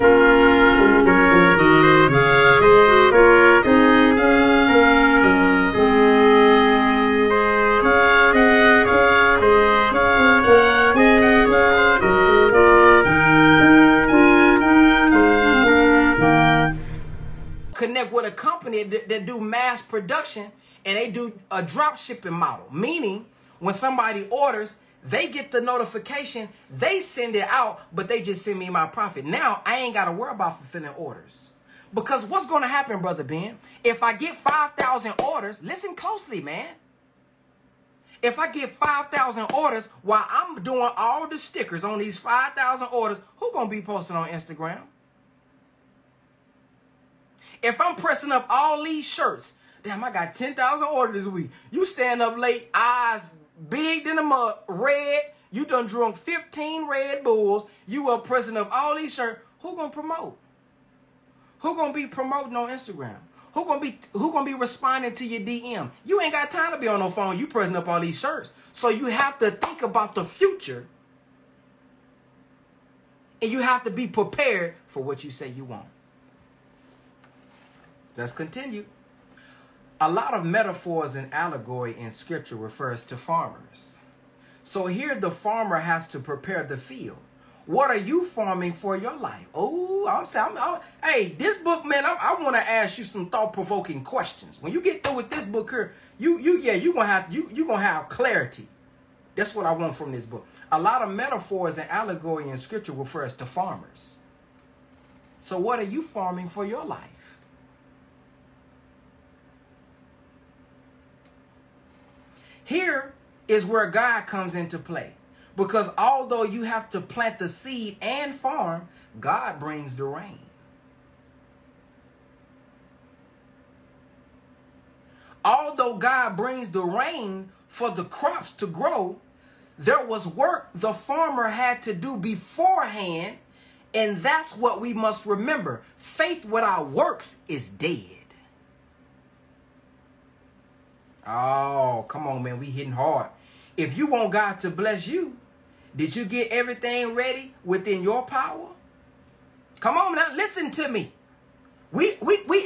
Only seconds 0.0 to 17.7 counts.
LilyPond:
<<
  \new Staff \with { instrumentName = "oboe" } { \time 4/4 \tempo 4 = 115 ais'2 cis''4 dis''4 | f''4 dis''4 cis''4 dis''4 | f''2 dis''2~ | dis''2. f''4 |
fis''4 f''4 dis''4 f''4 | fis''4 gis''8 fis''8 f''4 dis''4 | d''4 g''2 gis''4 | g''4 f''2 g''4 | }
  \new Staff \with { instrumentName = "trumpet" } { \time 4/4 f'2 ais'4. c''8 | cis''4 c''4 ais'4 gis'4~ | gis'4 ais'2 gis'4~ | gis'2 c''4 cis''4 |
dis''4 cis''4 c''4 cis''4~ | cis''4 dis''4 cis''8 c''8 ais'4~ | ais'1~ | ais'4 c''4 ais'2 | }
  \new Staff \with { instrumentName = "clarinet" } { \time 4/4 cis'2. fis'4 | gis'4. fis'8 f'4 dis'4 | cis'2. c'4~ | c'2 gis'2~ |
gis'1 | ais'4 gis'2 fis'4 | f'4 dis'2 f'4 | dis'4. d'16 c'16 d'4 ais4 | }
  \new Staff \with { instrumentName = "tuba" } { \time 4/4 ais4. gis8 fis8 f8 dis4 | cis4 gis4 ais4 c'4 | cis'4 ais4 fis4 gis4~ | gis2. cis'4 |
c'4 cis'4 gis4 cis'8 c'8 | ais4 c'4 cis'4 fis8 gis8 | ais4 dis4 dis'4 d'4 | dis'4 gis4 ais4 dis4 | }
>>